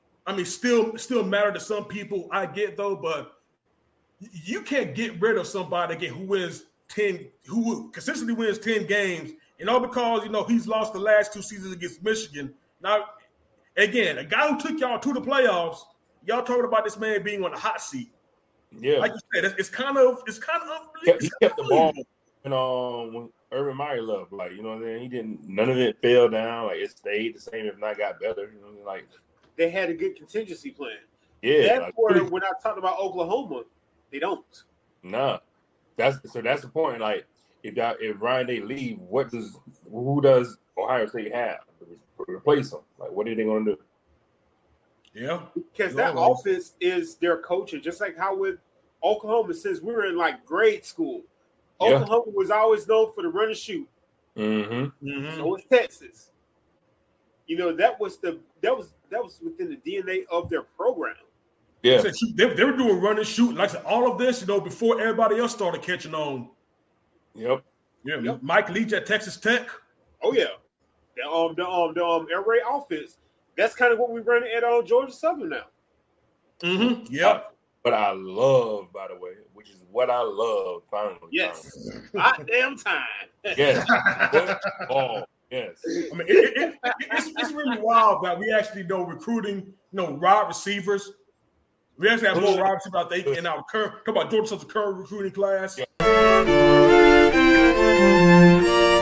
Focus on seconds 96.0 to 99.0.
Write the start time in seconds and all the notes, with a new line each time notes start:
96.00 A3 A4 C#5 E5
96.28 G4
96.45 D3 F4 A4 D5
96.88 D4 F5
97.31 C4 E4 C5 G5
97.57 A#3
97.74 A3 F4 A5
97.98 G3
98.16 F3
98.59 A#3 D5 A#5